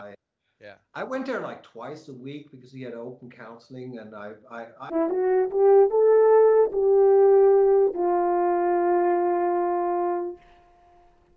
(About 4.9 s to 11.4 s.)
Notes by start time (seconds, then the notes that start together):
4.90 E4
5.09 F#4
5.50 G4
5.90 A4
6.72 G4
7.94 F4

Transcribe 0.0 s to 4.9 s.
I, Yeah. I went there like twice a week because he had open counseling, and I, I,